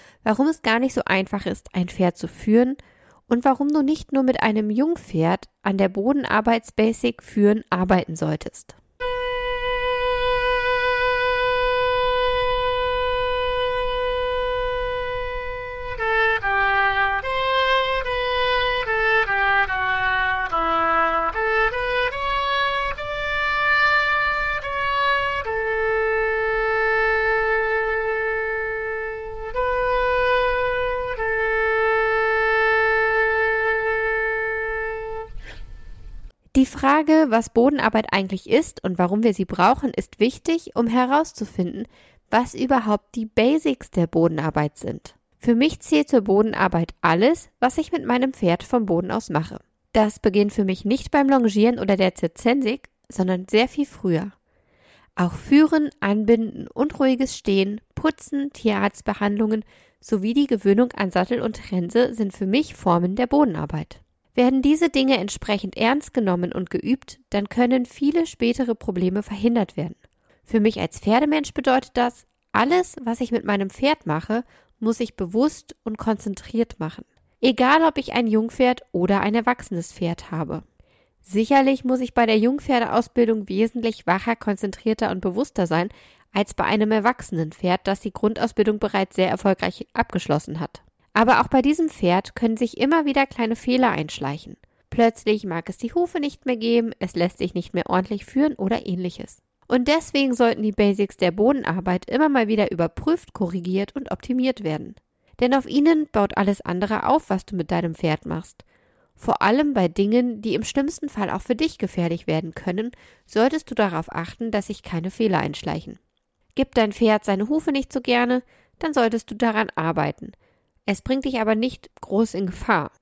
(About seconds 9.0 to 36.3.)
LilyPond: \new Staff \with { instrumentName = "oboe" } { \time 4/4 \tempo 4 = 73 b'1~ | b'1~ | b'8 a'8 g'4 c''4 b'4 | a'8 g'8 fis'4 e'4 a'8 b'8 |
cis''4 d''2 cis''4 | a'1~ | a'4 b'2 a'4~ | a'1 | }